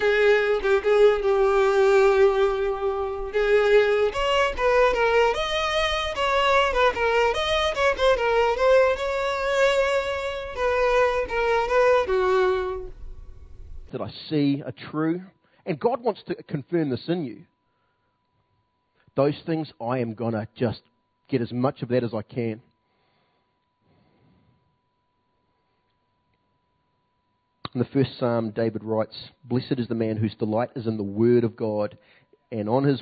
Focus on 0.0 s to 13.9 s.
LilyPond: \new Staff \with { instrumentName = "violin" } { \time 4/4 \tempo 4 = 149 gis'4. g'8 gis'4 g'4~ | g'1~ | g'16 gis'2 cis''4 b'8.~ | b'16 ais'4 dis''2 cis''8.~ |
cis''8. b'8 ais'4 dis''4 cis''8 c''16~ | c''16 ais'4 c''4 cis''4.~ cis''16~ | cis''2~ cis''16 b'4.~ b'16 | ais'4 b'4 fis'2 | }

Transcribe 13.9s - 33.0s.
that I see are true, and God wants to confirm this in you. Those things, I am going to just get as much of that as I can. In the first psalm, David writes, Blessed is the man whose delight is in the word of God, and on his